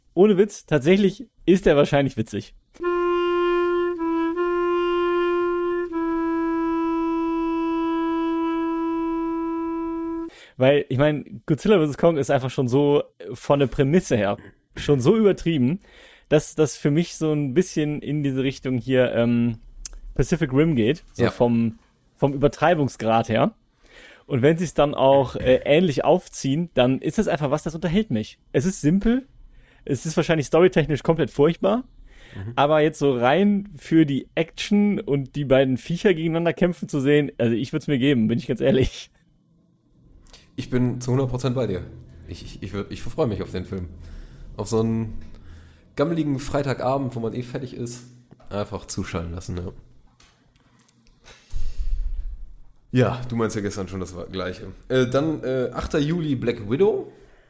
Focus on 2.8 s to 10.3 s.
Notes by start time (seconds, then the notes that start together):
2.80 F4
3.95 E4
4.34 F4
5.89 E4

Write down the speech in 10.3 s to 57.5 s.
Weil, ich meine, Godzilla vs. Kong ist einfach schon so äh, von der Prämisse her schon so übertrieben, dass das für mich so ein bisschen in diese Richtung hier ähm, Pacific Rim geht, so Ja. vom, vom Übertreibungsgrad her. Und wenn sie es dann auch äh, ähnlich aufziehen, dann ist es einfach was, das unterhält mich. Es ist simpel, es ist wahrscheinlich storytechnisch komplett furchtbar, aber jetzt so rein für die Action und die beiden Viecher gegeneinander kämpfen zu sehen, also ich würde es mir geben, bin ich ganz ehrlich. Ich bin zu 100% bei dir. Ich, ich, ich, ich freue mich auf den Film. Auf so einen gammeligen Freitagabend, wo man eh fertig ist, einfach zuschalten lassen. Ja, ja du meinst ja gestern schon das gleiche. Äh, dann äh, 8. Juli Black Widow,